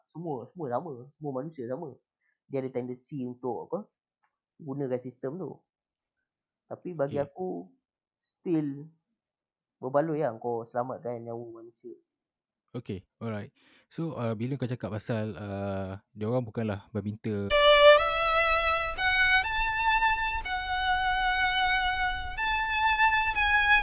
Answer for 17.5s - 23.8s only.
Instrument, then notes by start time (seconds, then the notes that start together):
violin
17.50 D5
17.97 E5
18.97 F#5
19.43 A5
20.44 F#5
22.36 A5
23.34 G#5